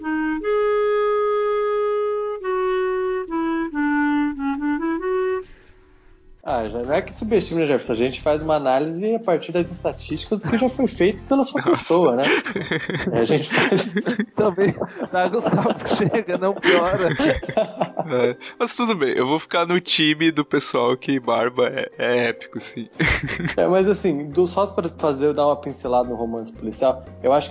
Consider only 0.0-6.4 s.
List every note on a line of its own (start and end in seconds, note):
0.00 0.40 D#4
0.40 2.40 G#4
2.40 3.25 F#4
3.27 3.70 E4
3.71 4.34 D4
4.34 4.56 C#4
4.57 4.78 D4
4.78 4.98 E4
4.98 5.41 F#4